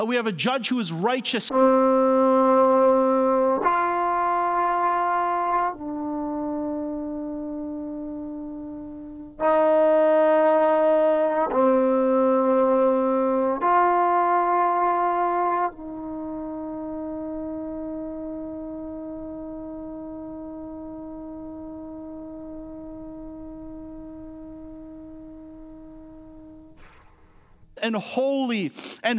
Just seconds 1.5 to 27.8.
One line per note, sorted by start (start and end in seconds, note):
1.50 3.61 C4
3.63 5.72 F4
5.72 9.39 D4
9.39 11.50 D#4
11.51 13.61 C4
13.61 15.71 F4
15.71 26.76 D#4